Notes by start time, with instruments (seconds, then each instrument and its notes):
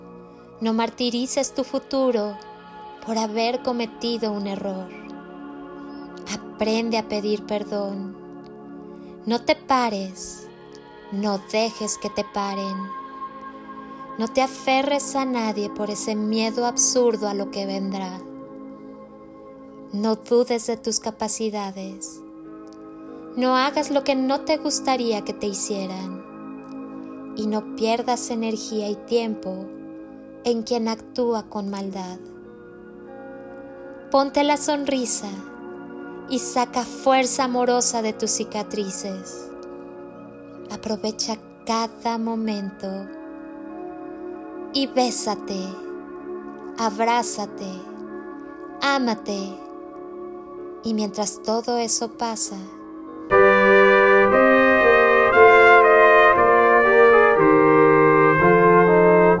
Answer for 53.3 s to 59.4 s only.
53.30 tuba G3, trombone G4, horn B4, trumpet D5
54.30 tuba C4, horn C5, trumpet D#5
54.81 tuba A#3
55.32 tuba A3, trombone F4, trumpet F5
55.83 trumpet D#5
56.36 tuba A#3, trumpet D5
56.84 trombone G4, horn A#4
57.12 trombone G#4
57.35 tuba D#3, trombone G4, trumpet C5
58.39 tuba F3, trombone F4, horn A4
58.86 trombone D#4